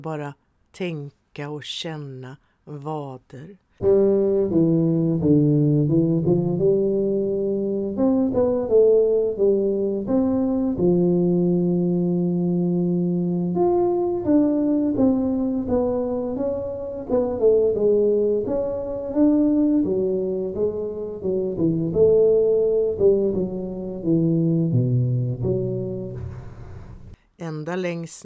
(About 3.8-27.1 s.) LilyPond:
\new Staff \with { instrumentName = "tuba" } { \time 4/4 \tempo 4 = 86 g4 e4 d4 e8 f8 | g2 c'8 b8 a4 | g4 c'4 f2~ | f2 f'4 d'4 |
c'4 b4 cis'4 b8 a8 | gis4 cis'4 d'4 fis4 | gis4 fis8 e8 a4. g8 | fis4 e4 b,4 fis4 | }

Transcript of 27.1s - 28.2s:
ända längst